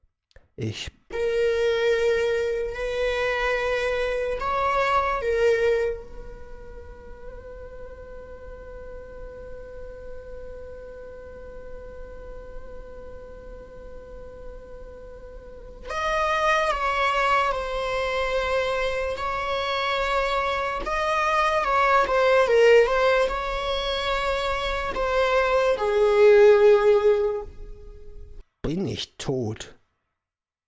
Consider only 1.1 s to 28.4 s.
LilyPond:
\new Staff \with { instrumentName = "viola" } { \time 4/4 \tempo 4 = 73 ais'2 b'2 | cis''4 ais'4 b'2~ | b'1~ | b'1~ |
b'2 dis''4 cis''4 | c''2 cis''2 | dis''4 cis''8 c''8 ais'8 c''8 cis''4~ | cis''4 c''4 gis'2 | }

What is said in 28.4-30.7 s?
bin nicht tot.